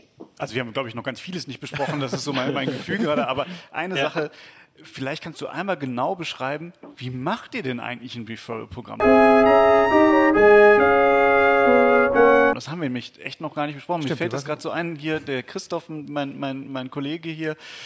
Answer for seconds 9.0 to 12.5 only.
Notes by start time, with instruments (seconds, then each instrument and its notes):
9.00 tuba C4, trombone G#4, horn E5, trumpet G#5
9.45 tuba C#4, trumpet A#5
9.89 tuba D#4, trombone G4, horn D#5
10.10 horn C#5
10.33 tuba G#3, trombone G#4, horn D#5, trumpet G#5
10.77 tuba C#4, horn C#5, trumpet F5
11.65 tuba B3
12.13 tuba A#3, trombone C#4, trumpet F#5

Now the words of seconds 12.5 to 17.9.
Das haben wir nämlich echt noch gar nicht besprochen. Stimmt, Mir fällt das gerade so ein, hier der Christoph, mein, mein, mein Kollege hier,